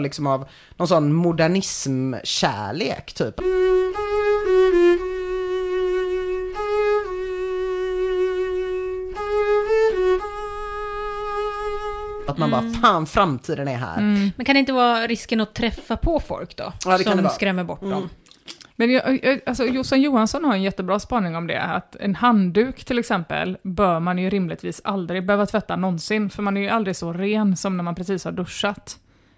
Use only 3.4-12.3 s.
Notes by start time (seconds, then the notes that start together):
3.40 F#4
3.94 G#4
4.45 F#4
4.71 F4
4.97 F#4
6.54 G#4
7.05 F#4
9.15 G#4
9.67 A4
9.92 F#4
10.19 G#4